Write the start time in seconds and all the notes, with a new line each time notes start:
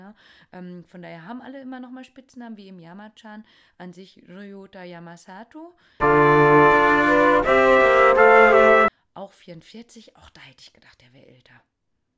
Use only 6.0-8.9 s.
6.00 D3 F4 A4 D5
6.71 D4
7.07 B4
7.44 C4 G4 C5 E5
7.81 A#3
8.15 A3 A4 F5
8.49 G4 E5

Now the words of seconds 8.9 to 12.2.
auch 44. Auch da hätte ich gedacht, der wäre älter.